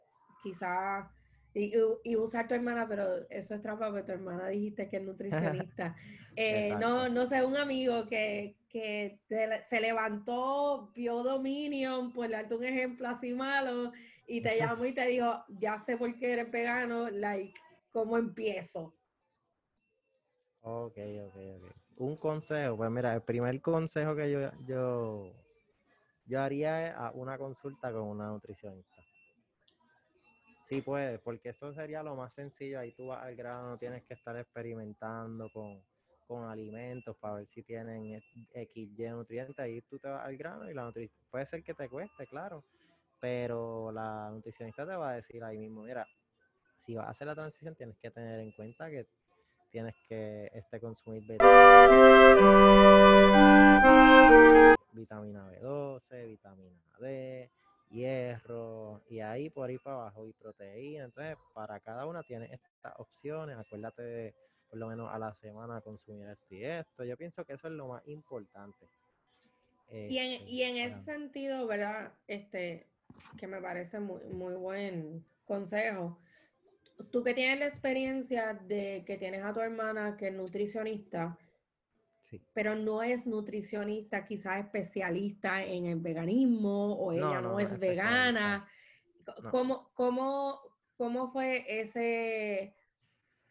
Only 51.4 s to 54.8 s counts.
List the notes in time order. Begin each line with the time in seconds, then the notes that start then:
51.40 B3 G4 D5 F5
51.87 C4 C5 E5
52.34 G3 B4 D5
53.32 D4 G5
53.81 C4 D#4 C5
54.27 A#3 G4
54.53 G#4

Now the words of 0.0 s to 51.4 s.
Quizás, y, usar tu hermana, pero eso es trampa, porque tu hermana dijiste que es nutricionista. Eh, no, no sé, un amigo que, se levantó, vio Dominion, por darte un ejemplo así malo, y te llamó y te dijo, ya sé por qué eres vegano, like, ¿cómo empiezo? Ok, ok, ok. Un consejo, pues mira, el primer consejo que yo, yo, yo haría es una consulta con una nutricionista. Sí puedes, porque eso sería lo más sencillo. Ahí tú vas al grano, no tienes que estar experimentando con, alimentos para ver si tienen XY nutrientes. Ahí tú te vas al grano y la nutricionista, puede ser que te cueste, claro, pero la nutricionista te va a decir ahí mismo, mira, si vas a hacer la transición tienes que tener en cuenta que tienes que este, consumir